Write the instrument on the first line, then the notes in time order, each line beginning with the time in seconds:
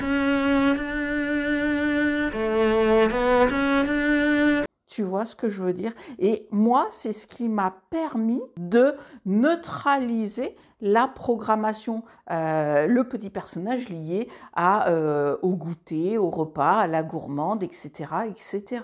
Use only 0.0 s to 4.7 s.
cello
0.00 C#4
0.76 D4
2.32 A3
3.10 B3
3.49 C#4
3.85 D4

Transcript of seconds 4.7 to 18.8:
Tu vois ce que je veux dire? Et moi, c'est ce qui m'a permis de neutraliser la programmation, euh, le petit personnage lié à, euh, au goûter, au repas, à la gourmande, etc., etc.